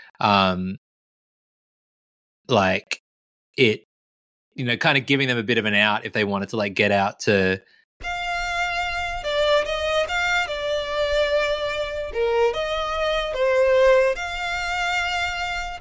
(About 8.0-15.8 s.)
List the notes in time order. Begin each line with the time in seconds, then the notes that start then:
8.03 F5
9.23 D5
9.65 D#5
10.08 F5
10.47 D5
12.13 A#4
12.53 D#5
13.33 C5
14.15 F5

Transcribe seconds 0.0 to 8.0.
um, like it, you know, kind of giving them a bit of an out if they wanted to like get out to